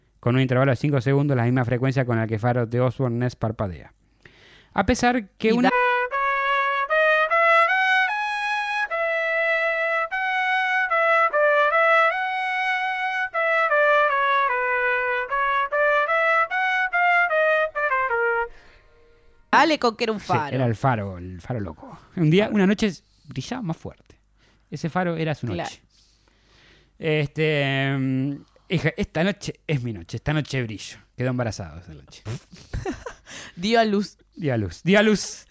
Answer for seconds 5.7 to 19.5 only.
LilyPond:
\new Staff \with { instrumentName = "trumpet" } { \time 4/4 \tempo 4 = 150 b'4 cis''2 dis''4 | e''4 fis''4 gis''2 | e''2. fis''4~ | fis''4 e''4 d''4 e''4 |
fis''2. e''4 | d''4 cis''4 b'2 | cis''4 d''4 e''4 fis''4 | f''4 dis''4 d''8 c''8 ais'4 | }